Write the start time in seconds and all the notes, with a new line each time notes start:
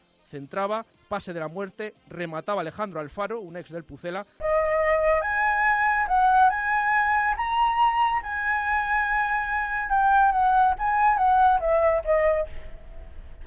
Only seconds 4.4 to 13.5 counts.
4.40 D#5
5.21 G#5
6.07 F#5
6.49 G#5
7.37 A#5
8.22 G#5
9.89 G5
10.31 F#5
10.78 G#5
11.17 F#5
11.60 E5
12.04 D#5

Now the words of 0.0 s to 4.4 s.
centraba, pase de la muerte, remataba Alejandro Alfaro, un ex del Pucela,